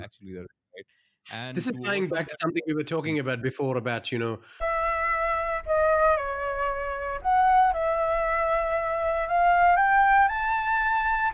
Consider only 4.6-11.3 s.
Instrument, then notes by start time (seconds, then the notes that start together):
flute
4.60 E5
5.66 D#5
6.16 C#5
7.21 F#5
7.73 E5
9.27 F5
9.76 G5
10.28 A5